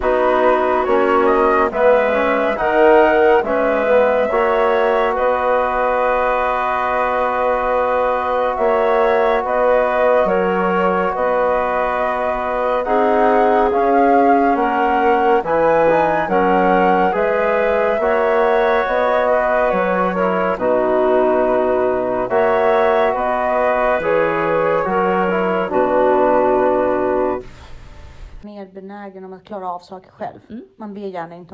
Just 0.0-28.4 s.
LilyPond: <<
  \new Staff \with { instrumentName = "flute" } { \time 4/4 \tempo 4 = 70 b'4 cis''8 dis''8 e''4 fis''4 | e''2 dis''2~ | dis''2 e''4 dis''4 | cis''4 dis''2 fis''4 |
f''4 fis''4 gis''4 fis''4 | e''2 dis''4 cis''4 | b'2 e''4 dis''4 | cis''2 b'2 | }
  \new Staff \with { instrumentName = "clarinet" } { \time 4/4 fis'2 b'4 ais'4 | b'4 cis''4 b'2~ | b'2 cis''4 b'4 | ais'4 b'2 gis'4~ |
gis'4 ais'4 b'4 ais'4 | b'4 cis''4. b'4 ais'8 | fis'2 cis''4 b'4~ | b'4 ais'4 fis'2 | }
  \new Staff \with { instrumentName = "trombone" } { \time 4/4 dis'4 cis'4 b8 cis'8 dis'4 | cis'8 b8 fis'2.~ | fis'1~ | fis'2. dis'4 |
cis'2 e'8 dis'8 cis'4 | gis'4 fis'2~ fis'8 e'8 | dis'2 fis'2 | gis'4 fis'8 e'8 d'2 | }
  \new Staff \with { instrumentName = "bassoon" } { \time 4/4 b4 ais4 gis4 dis4 | gis4 ais4 b2~ | b2 ais4 b4 | fis4 b2 c'4 |
cis'4 ais4 e4 fis4 | gis4 ais4 b4 fis4 | b,2 ais4 b4 | e4 fis4 b,2 | }
>>